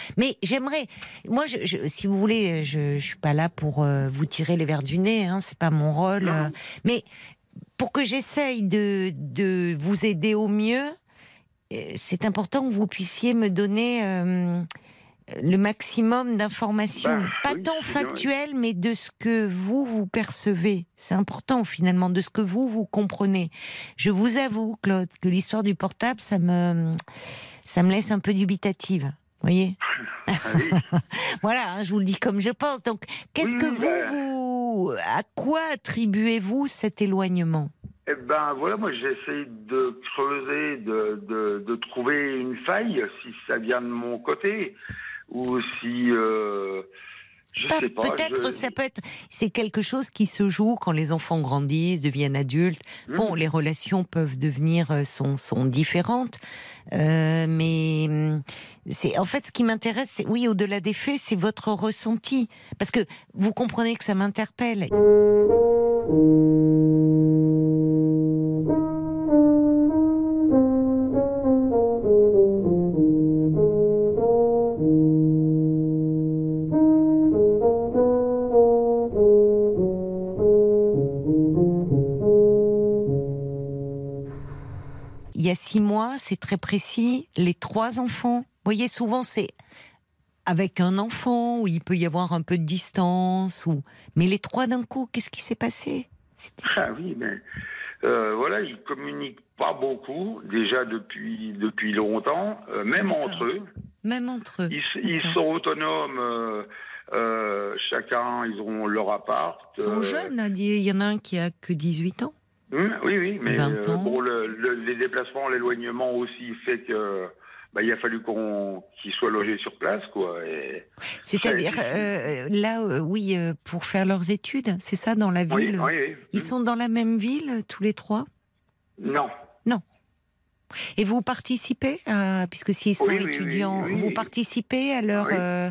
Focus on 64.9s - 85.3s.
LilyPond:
\new Staff \with { instrumentName = "tuba" } { \time 4/4 \tempo 4 = 99 gis4 ais4 dis2~ | dis2~ dis16 dis'4 d'8.~ | d'16 dis'4 c'4 cis'8 c'8 ais8 gis16~ | gis16 g8 f8 dis4 gis4 ais8.~ |
ais16 dis2.~ dis16 dis'8~ | dis'8 gis8 ais8 b4 ais4 gis8~ | gis8 fis4 gis4 cis8 dis8 f8 | cis8 gis4. cis2 | }